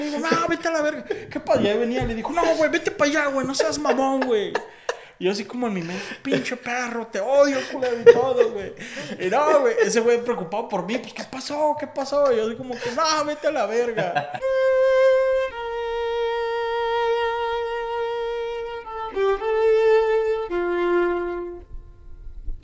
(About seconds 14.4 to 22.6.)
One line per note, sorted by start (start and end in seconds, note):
14.40 15.50 C5
15.50 18.83 A#4
18.83 19.11 A4
19.14 19.40 G4
19.40 20.49 A4
20.49 21.60 F4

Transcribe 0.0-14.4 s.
Le digo, no, vete a la verga. ¿Qué pasó? Y ahí venía, le dijo, no, güey, vete para allá, güey, no seas mamón, güey. Y yo así como en mi mente, pinche perro, te odio, culero, y todo, güey. Y no, güey, ese güey preocupado por mí, pues, ¿qué pasó? ¿Qué pasó? Y yo así como que, no, vete a la verga.